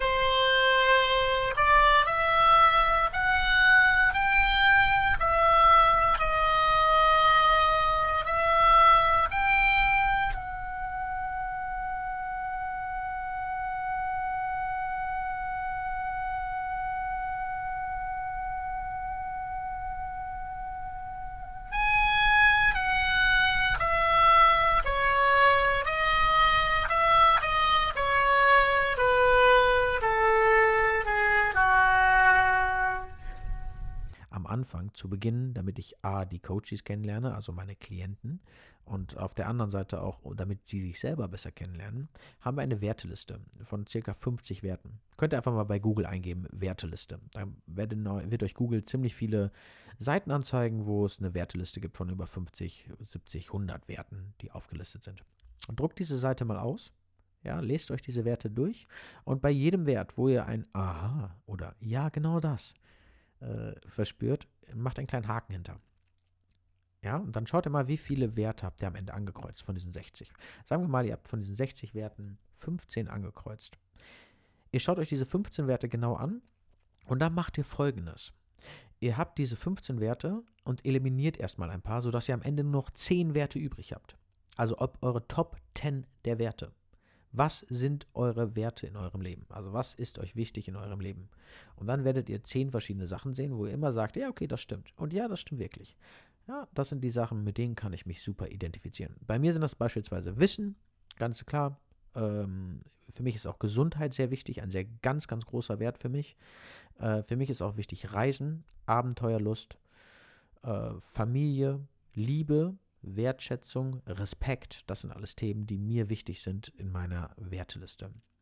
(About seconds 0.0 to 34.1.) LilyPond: \new Staff \with { instrumentName = "oboe" } { \time 4/4 \tempo 4 = 58 c''4. d''8 e''4 fis''4 | g''4 e''4 dis''2 | e''4 g''4 fis''2~ | fis''1~ |
fis''1~ | fis''4 gis''4 fis''4 e''4 | cis''4 dis''4 e''8 dis''8 cis''4 | b'4 a'4 gis'8 fis'4. | }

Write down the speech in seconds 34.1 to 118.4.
am Anfang zu beginnen, damit ich A, die Coaches kennenlerne, also meine Klienten, und auf der anderen Seite auch, damit sie sich selber besser kennenlernen, haben wir eine Werteliste von circa 50 Werten. Könnt ihr einfach mal bei Google eingeben, Werteliste. Da wird, wird euch Google ziemlich viele Seiten anzeigen, wo es eine Werteliste gibt von über 50, 70, 100 Werten, die aufgelistet sind. Druck diese Seite mal aus, Ja, lest euch diese Werte durch und bei jedem Wert, wo ihr ein Aha oder Ja, genau das äh, verspürt, macht einen kleinen Haken hinter. Ja, und dann schaut ihr mal, wie viele Werte habt ihr am Ende angekreuzt von diesen 60. Sagen wir mal, ihr habt von diesen 60 Werten 15 angekreuzt. Ihr schaut euch diese 15 Werte genau an und dann macht ihr folgendes. Ihr habt diese 15 Werte und eliminiert erstmal ein paar, sodass ihr am Ende nur noch 10 Werte übrig habt. Also ob eure Top 10 der Werte. Was sind eure Werte in eurem Leben? Also was ist euch wichtig in eurem Leben? Und dann werdet ihr 10 verschiedene Sachen sehen, wo ihr immer sagt, ja, okay, das stimmt. Und ja, das stimmt wirklich. Ja, das sind die Sachen, mit denen kann ich mich super identifizieren. Bei mir sind das beispielsweise Wissen, ganz klar. Ähm, für mich ist auch Gesundheit sehr wichtig, ein sehr ganz, ganz großer Wert für mich. Äh, für mich ist auch wichtig Reisen, Abenteuerlust, äh, Familie, Liebe, Wertschätzung, Respekt. Das sind alles Themen, die mir wichtig sind in meiner Werteliste.